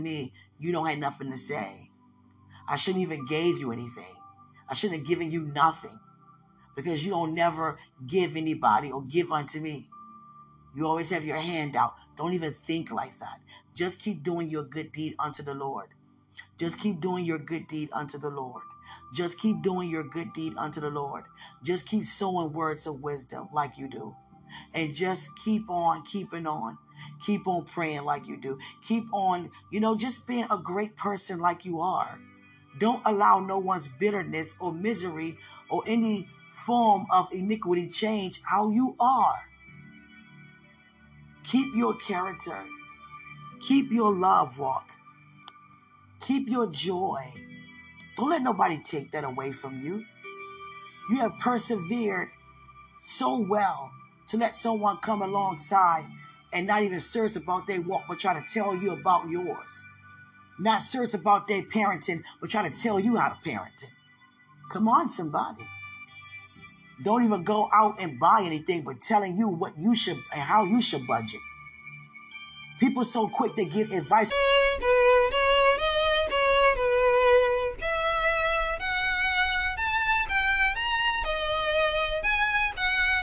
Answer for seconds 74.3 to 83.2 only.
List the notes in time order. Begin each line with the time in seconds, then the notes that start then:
74.30 C#5
74.81 B4
75.31 C#5
75.78 D#5
76.30 C#5
76.75 B4
77.81 E5
78.79 F#5
79.77 A5
80.28 G5
80.75 A#5
81.24 D#5
82.22 G#5
82.76 F#5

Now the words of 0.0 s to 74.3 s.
me, you don't have nothing to say. I shouldn't even gave you anything. I shouldn't have given you nothing because you don't never give anybody or give unto me. You always have your hand out. Don't even think like that. Just keep doing your good deed unto the Lord. Just keep doing your good deed unto the Lord. Just keep doing your good deed unto the Lord. Just keep sowing words of wisdom like you do. And just keep on keeping on. Keep on praying like you do. Keep on, you know, just being a great person like you are. Don't allow no one's bitterness or misery or any form of iniquity change how you are. Keep your character. Keep your love walk. Keep your joy. Don't let nobody take that away from you. You have persevered so well to let someone come alongside and not even serious about their walk, but try to tell you about yours. Not serious about their parenting, but try to tell you how to parent it. Come on, somebody. Don't even go out and buy anything, but telling you what you should and how you should budget. People so quick to give advice